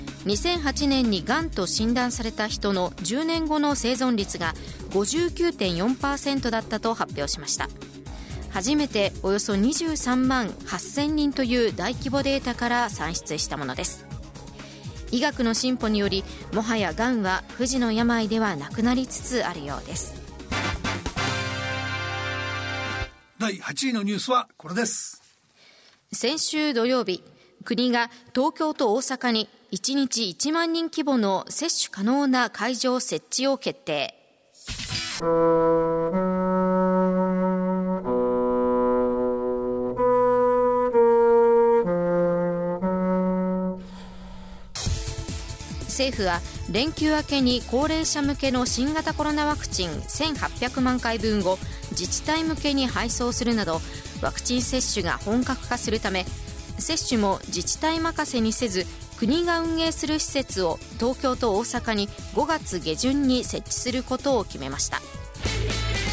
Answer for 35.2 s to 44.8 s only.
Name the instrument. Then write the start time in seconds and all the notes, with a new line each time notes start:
bassoon
35.20 E3
36.10 F#3
38.03 B2
39.95 B3
40.91 A#3
41.83 F3
42.80 F#3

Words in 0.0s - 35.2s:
2008年にがんと診断された人の10年後の生存率が 59.4%だったと発表しました。初めておよそ23万8000人という大規模データから算出したものです。医学の進歩によりもはやがんは不治の病ではなくなりつつあるようです。第8位のニュースはこれです。先週土曜日、国が東京と大阪に1日1万人規模の接種可能な会場設置を決定。